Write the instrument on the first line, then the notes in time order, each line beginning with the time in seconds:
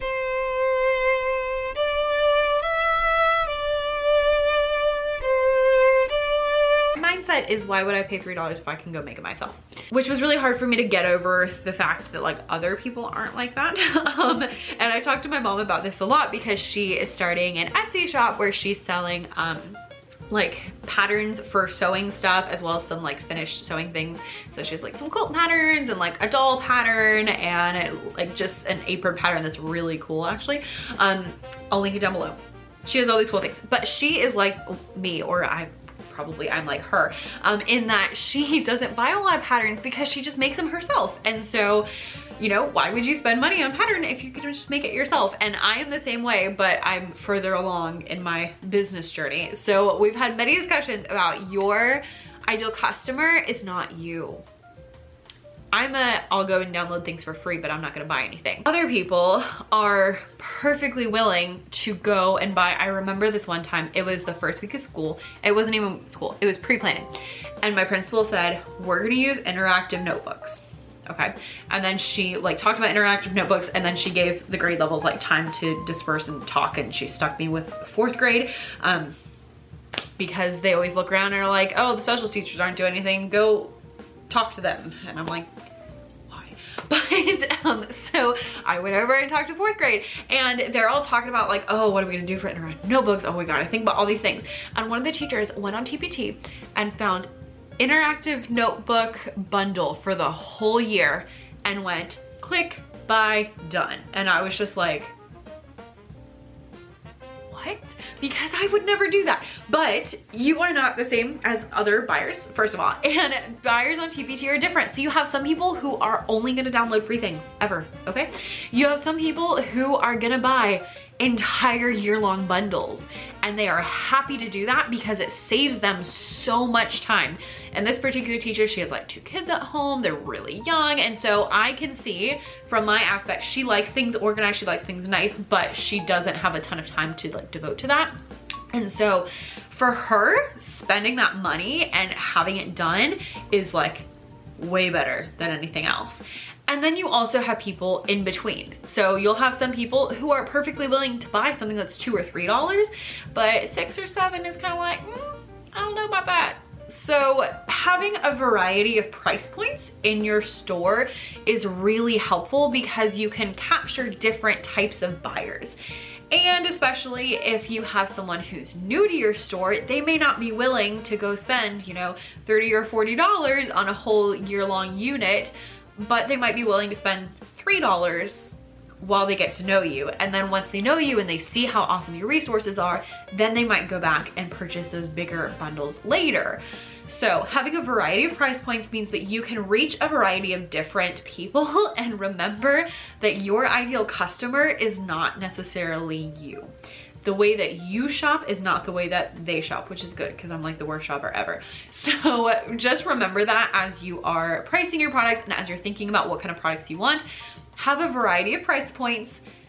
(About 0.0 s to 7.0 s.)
violin
0.00 C5
1.75 D5
2.62 E5
3.46 D5
5.21 C5
6.09 D5